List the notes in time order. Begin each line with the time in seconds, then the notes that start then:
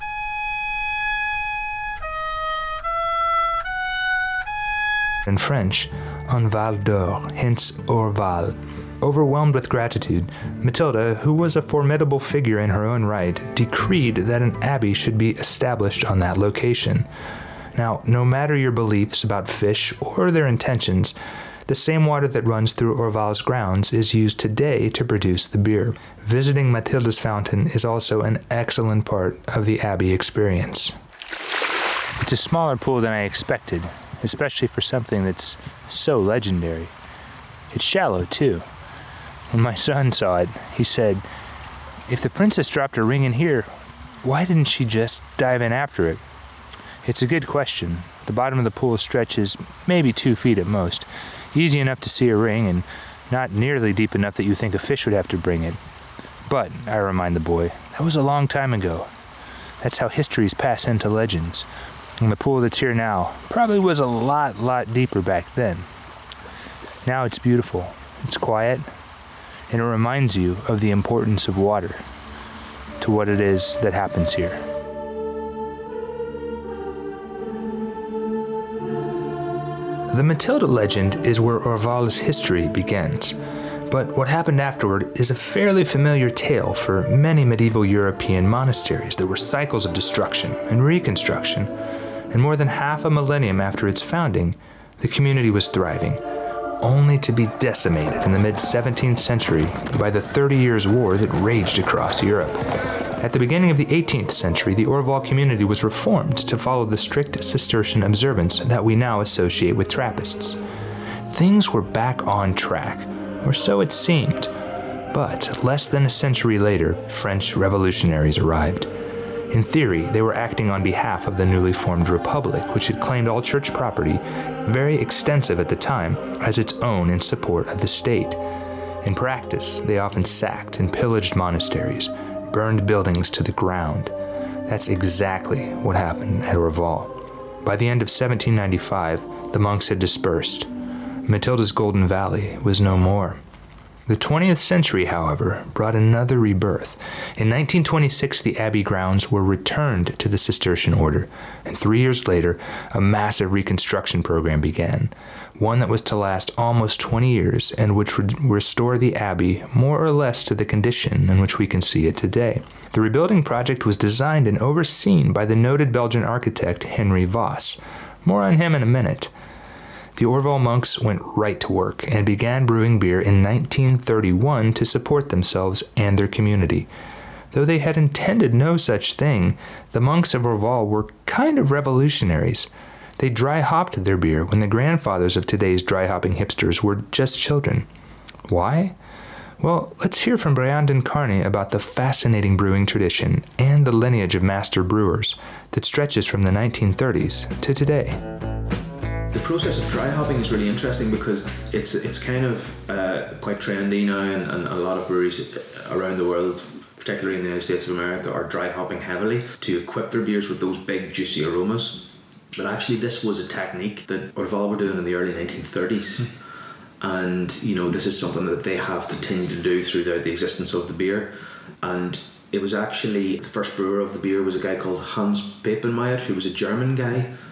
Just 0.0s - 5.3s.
0.00 G#5
2.01 D#5
2.82 E5
3.64 F#5
4.45 G#5